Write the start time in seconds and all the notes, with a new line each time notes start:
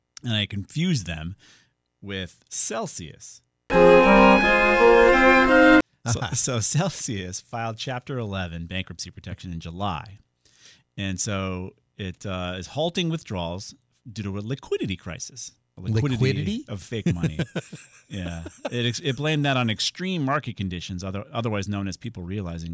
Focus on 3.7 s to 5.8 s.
3.70 F3 C4 G#4 G#5
4.03 G3 A#4
4.41 G#3 F4 C5
4.78 A#3
5.11 C4 G5
5.46 D#4 F5